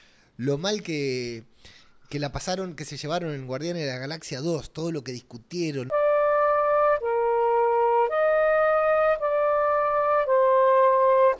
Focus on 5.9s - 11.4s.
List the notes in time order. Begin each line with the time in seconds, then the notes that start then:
5.90 D5
7.00 A#4
8.09 D#5
9.19 D5
10.26 C5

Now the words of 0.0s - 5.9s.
lo, mal que, que la pasaron, que se llevaron en Guardianes de la Galaxia 2, todo lo que discutieron,